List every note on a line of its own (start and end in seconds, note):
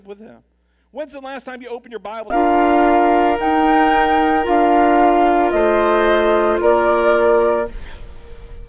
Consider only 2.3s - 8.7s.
2.30 3.38 D4
2.30 3.38 F4
2.30 5.52 A#4
2.30 3.37 F5
3.38 4.42 D#4
3.38 4.45 D#4
3.38 4.46 G5
4.42 5.52 D4
4.42 7.64 F4
4.42 5.50 F5
5.50 6.59 A3
5.50 6.61 C5
5.50 6.57 D#5
6.61 7.68 A#3
6.61 7.68 A#4
6.61 7.68 D5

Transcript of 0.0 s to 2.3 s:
with Him. When's the last time you opened your Bible